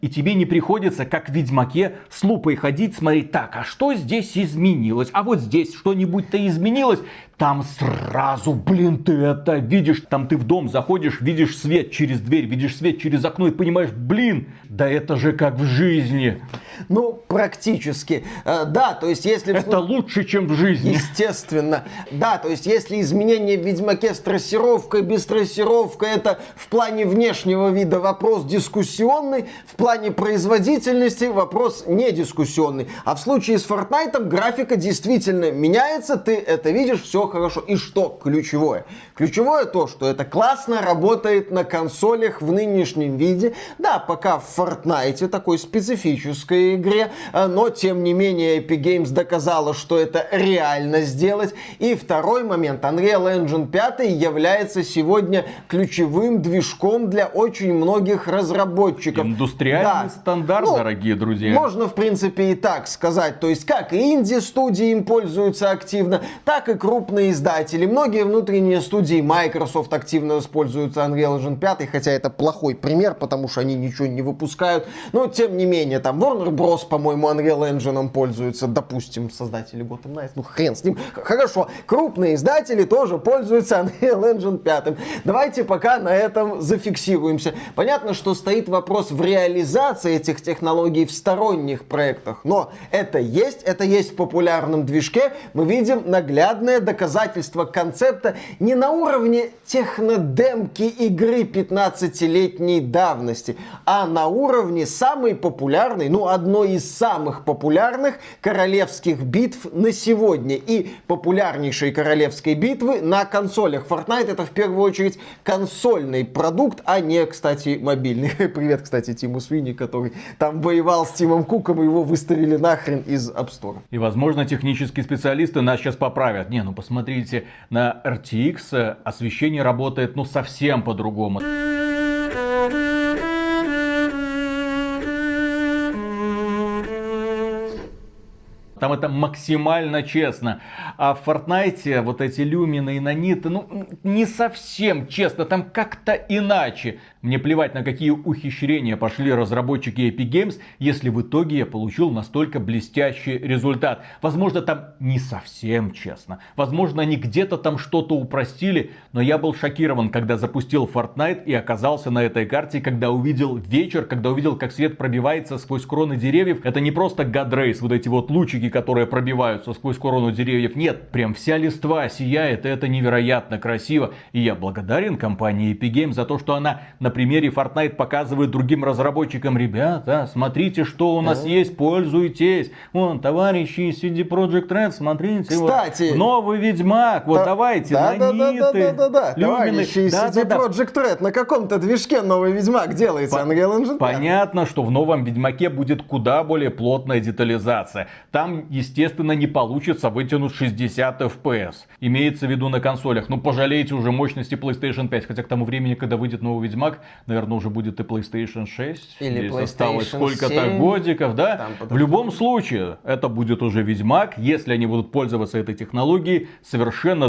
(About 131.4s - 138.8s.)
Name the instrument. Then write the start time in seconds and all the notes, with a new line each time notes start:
cello
131.40 D4
132.33 B3
132.71 D4
133.20 E4
133.65 D4
134.11 C#4
135.03 D4
135.93 G#3
136.85 A3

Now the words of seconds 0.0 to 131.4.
И тебе не приходится, как в Ведьмаке, с лупой ходить, смотреть, так, а что здесь изменилось? А вот здесь что-нибудь-то изменилось? Там сразу, блин, ты это видишь. Там ты в дом заходишь, видишь свет через дверь, видишь свет через окно и понимаешь, блин, да это же как в жизни. Ну, практически. Э, да, то есть если... Это лучше, чем в жизни. Естественно. Да, то есть если изменение в Ведьмаке с трассировкой, без трассировка, это в плане внешнего вида вопрос дискуссионный, в плане производительности вопрос не дискуссионный. А в случае с Fortnite графика действительно меняется, ты это видишь, все хорошо. И что ключевое? Ключевое то, что это классно работает на консолях в нынешнем виде. Да, пока в Fortnite такой специфической игре, э, но тем не менее Epic Games доказала, что это реально сделать. И второй момент. Unreal Engine 5 является сегодня ключевым движком для очень многих разработчиков. Индустриальный да. стандарт, ну, дорогие друзья. Можно, в принципе, и так сказать. То есть, как и инди-студии им пользуются активно, так и крупные издатели, многие внутренние студии Microsoft активно используются Unreal Engine 5, хотя это плохой пример, потому что они ничего не выпускают. Но тем не менее, там Warner Bros, по-моему, Unreal Engine пользуются, допустим, создатели Gotham Knights, ну хрен с ним. Хорошо, крупные издатели тоже пользуются Unreal Engine 5. Давайте пока на этом зафиксируемся. Понятно, что стоит вопрос в реализации этих технологий в сторонних проектах, но это есть, это есть в популярном движке. Мы видим наглядное доказательство концепта не на уровне технодемки игры 15-летней давности, а на уровне самой популярной, ну одной из самых популярных королевских битв на сегодня и популярнейшей королевской битвы на консолях. Fortnite это в первую очередь консольный продукт, а не, кстати, мобильный. Привет, кстати, Тиму Свини, который там воевал с Тимом Куком, его выставили нахрен из App Store. И, возможно, технические специалисты нас сейчас поправят. Не, ну посмотри, посмотрите на RTX, освещение работает ну совсем по-другому.